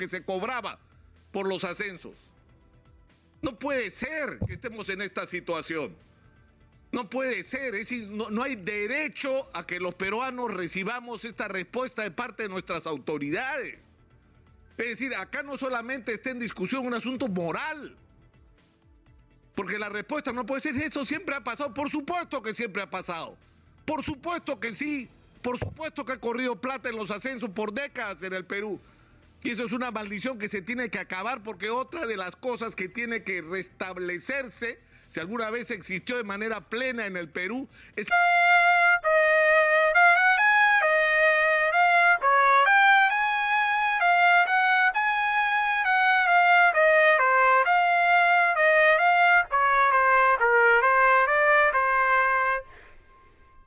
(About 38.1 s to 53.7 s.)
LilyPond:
\new Staff \with { instrumentName = "trumpet" } { \time 4/4 \tempo 4 = 132 f''2 dis''2 | f''8 fis''8 gis''4 dis''2 | f''4 cis''4 g''4 gis''4~ | gis''4 f''4 fis''4 gis''4~ |
gis''4 fis''4 f''4 dis''4 | c''4 f''2 dis''4 | f''4 cis''4 c''4 ais'4 | c''4 d''4 c''2 | }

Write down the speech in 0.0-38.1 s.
que se cobraba por los ascensos. No puede ser que estemos en esta situación. No puede ser, es decir, no, no, hay derecho a que los peruanos recibamos esta respuesta de parte de nuestras autoridades. Es decir, acá no solamente está en discusión un asunto moral, porque la respuesta no puede ser eso siempre ha pasado, por supuesto que siempre ha pasado, por supuesto que sí, por supuesto que ha corrido plata en los ascensos por décadas en el Perú. Y eso es una maldición que se tiene que acabar porque otra de las cosas que tiene que restablecerse, si alguna vez existió de manera plena en el Perú, es